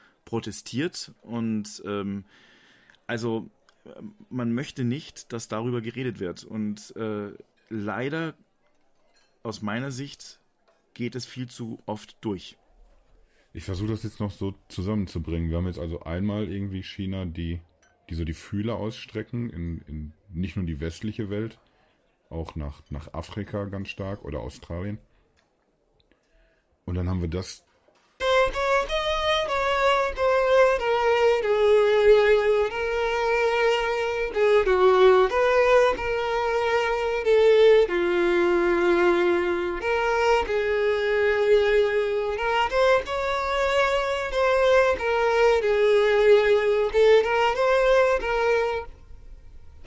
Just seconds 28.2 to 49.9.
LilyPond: \new Staff \with { instrumentName = "violin" } { \time 4/4 \tempo 4 = 93 c''8 cis''8 dis''4 cis''4 c''4 | ais'4 gis'2 ais'4~ | ais'4. gis'8 fis'4 b'4 | ais'2 a'4 f'4~ |
f'2 ais'4 gis'4~ | gis'2 ais'8 c''8 cis''4~ | cis''4 c''4 ais'4 gis'4~ | gis'4 a'8 ais'8 c''4 ais'4 | }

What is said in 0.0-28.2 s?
protestiert und ähm, also man möchte nicht, dass darüber geredet wird und äh, leider aus meiner Sicht geht es viel zu oft durch. Ich versuche das jetzt noch so zusammenzubringen. Wir haben jetzt also einmal irgendwie China, die, die so die Fühler ausstrecken in, in nicht nur die westliche Welt, auch nach, nach Afrika ganz stark oder Australien. Und dann haben wir das,